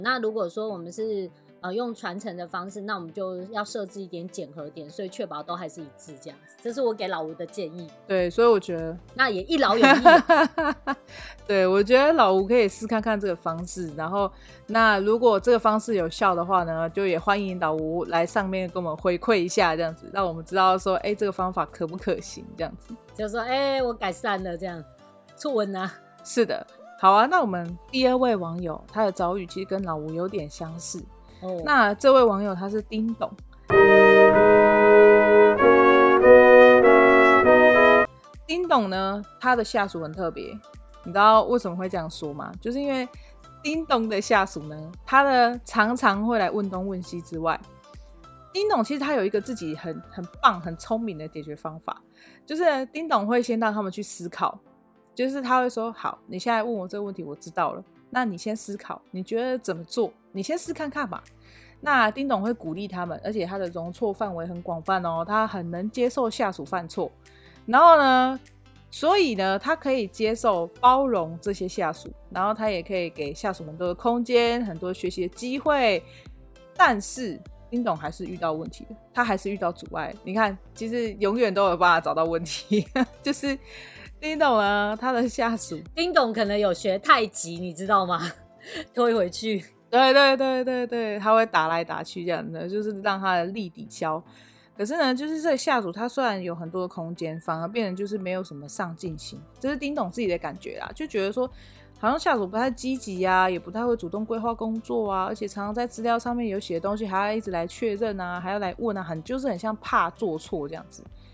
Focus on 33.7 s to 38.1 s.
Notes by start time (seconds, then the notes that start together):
33.70 G3 D#4 A#4 D#5
34.33 G#3 G#4 B4
35.56 A#3 C#4 F#4 C#5
36.20 B3 D#5
36.80 A#3 C#4 E5
37.42 B3 D#4 D#5
37.73 E4 G#4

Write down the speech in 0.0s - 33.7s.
那如果说我们是。呃，用传承的方式，那我们就要设置一点检核点，所以确保都还是一致这样子。这是我给老吴的建议。对，所以我觉得那也一劳永逸。对，我觉得老吴可以试看看这个方式，然后那如果这个方式有效的话呢，就也欢迎老吴来上面跟我们回馈一下，这样子让我们知道说，哎、欸，这个方法可不可行？这样子就说，哎、欸，我改善了，这样初文啊。是的，好啊。那我们第二位网友，他的遭遇其实跟老吴有点相似。那这位网友他是丁董，